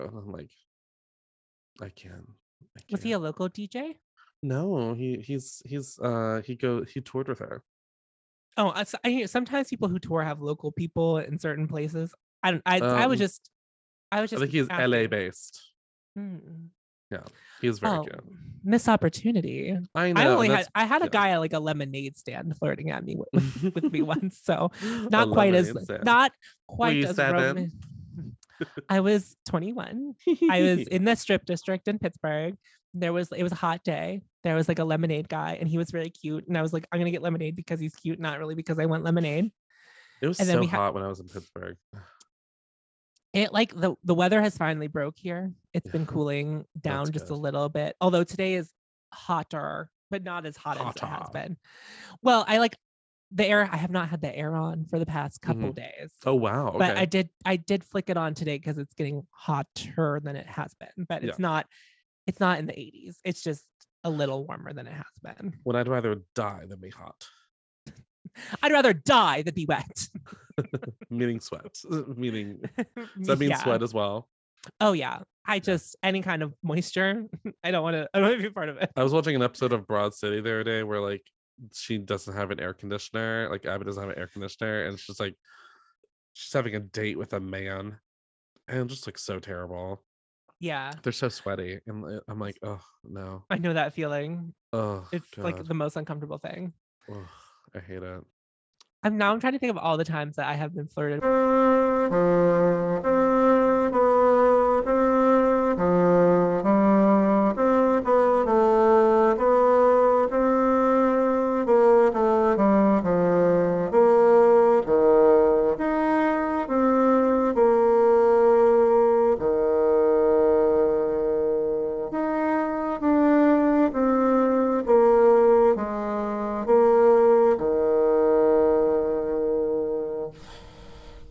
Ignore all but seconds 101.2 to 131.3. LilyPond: \new Staff \with { instrumentName = "bassoon" } { \time 4/4 \tempo 4 = 66 c'4 f4 c'4 b4 | c'4 f4 g4 c'8 b8 | a4 b4 c'4. ais8 | a8 g8 f4 ais4 dis4 |
dis'4 c'4 ais2 | dis2. dis'4 | d'4 c'4 ais4 gis4 | ais4 dis2. | }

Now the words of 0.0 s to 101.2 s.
And I'm like, I can't. I was he a local DJ? No, he he's he's uh he go he toured with her. Oh, I, I sometimes people who tour have local people in certain places. I don't. I, I was Um, just. I was just. I think he's LA based. Hmm. He's very Oh, cute. missed opportunity. I know. I only had. I had a yeah. guy at like a lemonade stand flirting at me with, with me once. So A not quite as stand. not quite you as seven? roman- I was 21. I was in the strip district in Pittsburgh. There was it was a hot day. There was like a lemonade guy, and he was really cute. And I was like, I'm gonna get lemonade because he's cute, not really because I want lemonade. It was and then so we ha- hot when I was in Pittsburgh. It like the the weather has finally broke here. It's been cooling down That's just a little bit. Although today is hotter, but not as hot as it has been. Well, I like the air. I have not had the air on for the past couple mm-hmm. days. Oh wow. Okay. But I did I did flick it on today because it's getting hotter than it has been. But it's not it's not in the 80s. It's just a little warmer than it has been. when I'd rather die than be hot. I'd rather die than be wet. Meaning sweat. Meaning does that mean Yeah. sweat as well? Oh yeah. I just any kind of moisture. I don't want to I don't want to be part of it. I was watching an episode of Broad City the other day where like she doesn't have an air conditioner, like Abbi doesn't have an air conditioner, and she's like she's having a date with a man, and just looks so terrible. Yeah. They're so sweaty, and uh, I'm like, oh no, I know that feeling. oh It's like the most uncomfortable thing. I hate it. I'm now I'm trying to think of all the times that I have been flirted